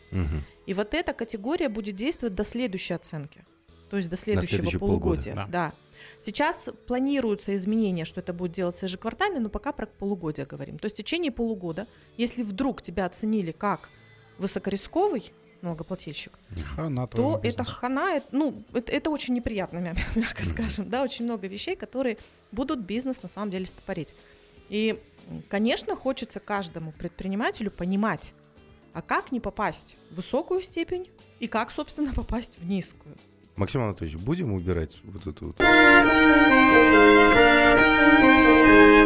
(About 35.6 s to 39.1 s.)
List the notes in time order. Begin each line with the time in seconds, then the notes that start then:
35.60 D#4 F4 A#4 F5
35.82 D4
36.02 D#4 G5
36.28 D4
36.47 C4 C5
36.72 A#3
36.90 G#3 F5
37.34 A#3 D4 A#4
37.76 D#4 G5
37.97 D4
38.20 C4 C5
38.44 A#3
38.64 G#3 G#5